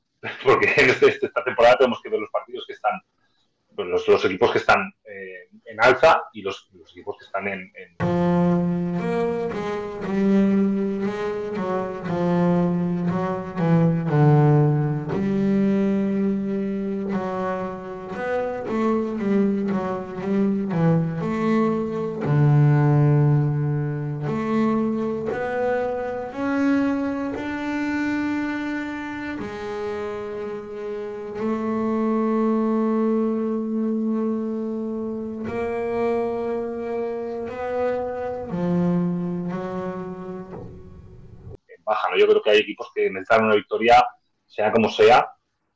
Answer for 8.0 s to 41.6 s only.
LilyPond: \new Staff \with { instrumentName = "double bass" } { \time 4/4 \tempo 4 = 59 f4 ais8 gis8 g4 gis8 fis8 | f4 fis8 e8 d4 g4~ | g4 fis4 b8 a8 g8 fis8 | g8 e8 a4 d2 |
a4 b4 cis'4 d'4~ | d'4 gis2 a4~ | a2. ais4~ | ais4 b4 f4 fis4 | }